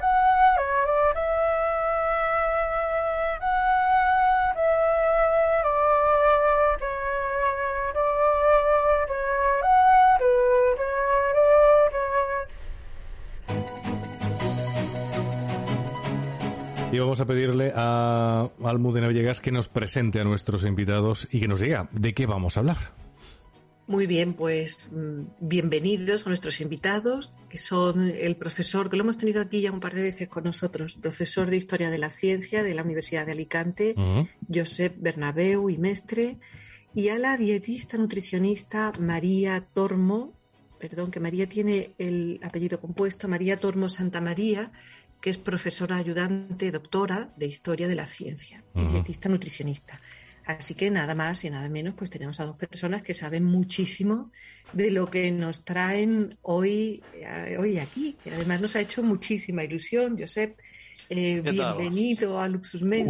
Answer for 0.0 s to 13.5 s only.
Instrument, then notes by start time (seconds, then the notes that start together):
flute
0.00 F#5
0.57 C#5
0.85 D5
1.14 E5
3.40 F#5
4.54 E5
5.63 D5
6.80 C#5
7.94 D5
9.07 C#5
9.62 F#5
10.19 B4
10.76 C#5
11.33 D5
11.91 C#5